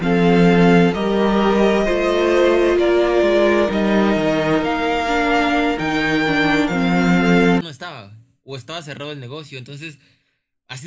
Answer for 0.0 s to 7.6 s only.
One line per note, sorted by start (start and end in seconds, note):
0.00 0.92 F3
0.00 0.92 C4
0.00 0.94 A4
0.00 0.93 F5
0.93 1.87 G3
0.93 1.86 G4
0.93 1.84 A#4
0.93 2.78 D#5
1.84 2.76 A3
1.84 3.68 F4
1.84 2.76 C5
2.76 3.22 A#3
2.76 7.17 A#4
2.76 3.71 D5
3.22 3.68 G#3
3.68 4.16 G3
3.68 5.07 D#4
3.68 4.64 D#5
4.16 4.62 D#3
4.62 5.77 A#3
4.62 5.78 F5
5.07 5.76 D4
5.78 6.68 D#3
5.78 6.24 D#4
5.78 6.67 G5
6.27 6.70 D4
6.67 7.61 F3
6.67 7.61 C4
6.67 7.59 F5
7.17 7.61 A4